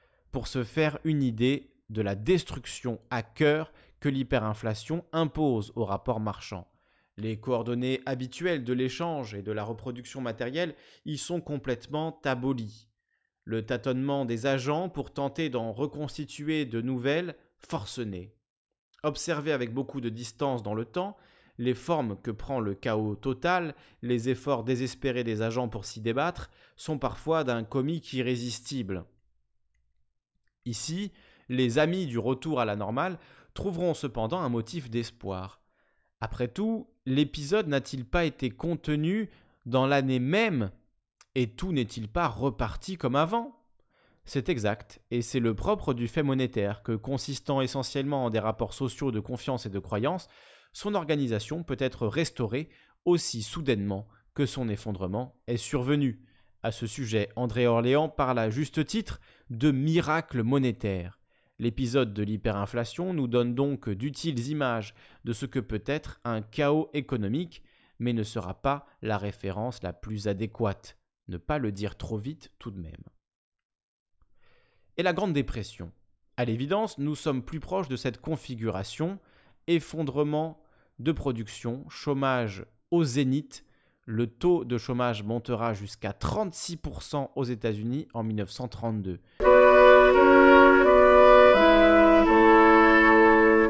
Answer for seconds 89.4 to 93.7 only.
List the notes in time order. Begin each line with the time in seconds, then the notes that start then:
89.40 B3 F#4 B4 D5
90.13 C#4 A#4 C#5
90.82 B3 B4 D5
91.53 G#3 E4 E5
92.25 A3 A4 C#5